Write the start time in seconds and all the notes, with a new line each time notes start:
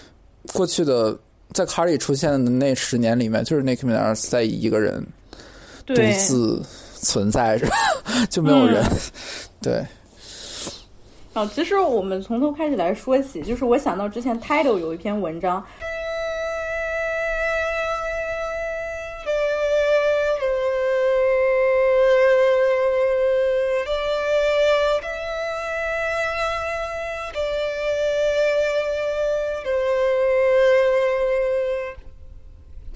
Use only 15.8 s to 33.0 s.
15.80 E5
19.26 D5
20.40 C5
23.86 D5
25.02 E5
27.34 D5
29.64 C5